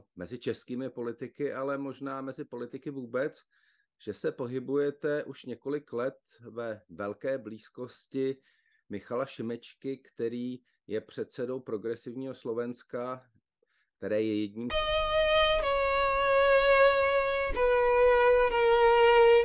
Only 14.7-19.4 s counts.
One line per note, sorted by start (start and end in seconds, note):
14.70 15.62 D#5
15.62 17.52 C#5
17.55 18.50 B4
18.50 19.44 A#4